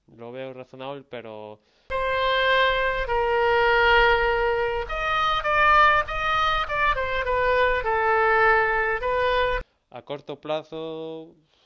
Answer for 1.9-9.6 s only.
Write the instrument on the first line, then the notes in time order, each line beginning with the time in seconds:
oboe
1.90 C5
3.07 A#4
4.88 D#5
5.43 D5
6.07 D#5
6.68 D5
6.95 C5
7.25 B4
7.84 A4
9.01 B4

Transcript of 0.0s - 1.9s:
lo veo razonable, pero